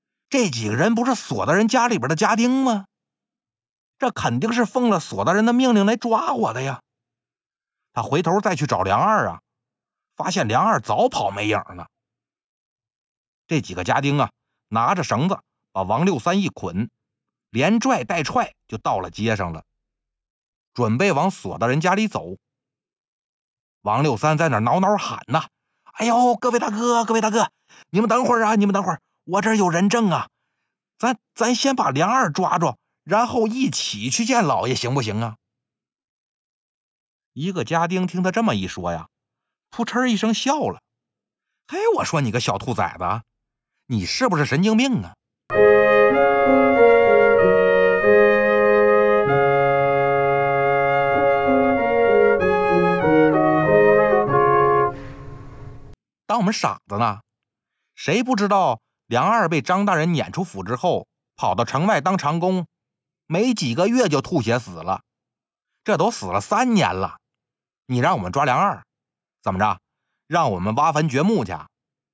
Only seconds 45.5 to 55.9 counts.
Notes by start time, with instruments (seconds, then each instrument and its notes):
45.50 tuba G#3, trombone G#4, horn C5, trumpet D#5
46.09 tuba C#4, horn C#5, trumpet F5
46.45 tuba C4
46.76 tuba A#3, trombone A#4
47.05 tuba G#3
47.37 tuba F#3, trumpet D#5
48.01 tuba G#3, trombone G#4, horn C5
49.25 tuba C#3, horn C#5, trumpet F5
51.14 tuba C#4
51.46 tuba C4
51.76 tuba A#3, trombone A#4
52.07 tuba G#3
52.39 tuba F#3, trombone G#4, trumpet G#5
52.69 tuba F3
53.00 tuba D#3, trombone A#4, trumpet F#5
53.32 trombone F#4, trumpet D#5
53.63 tuba G#3, trombone D#4, horn C5
53.97 trombone G#4
54.10 trombone F#4
54.26 tuba C#3, trombone F4, horn G#4, trumpet C#5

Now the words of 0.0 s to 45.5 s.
这几个人不是锁大人家里边的家丁吗？这肯定是奉了索大人的命令来抓我的呀！他回头再去找梁二啊，发现梁二早跑没影了。这几个家丁啊，拿着绳子把王六三一捆，连拽带踹就到了街上了，准备往索大人家里走。王六三在那挠挠喊呐：“哎呦，各位大哥，各位大哥，你们等会儿啊，你们等会儿，我这有人证啊，咱咱先把梁二抓住。”然后一起去见老爷，行不行啊？一个家丁听他这么一说呀，扑哧一声笑了。嘿，我说你个小兔崽子，你是不是神经病啊？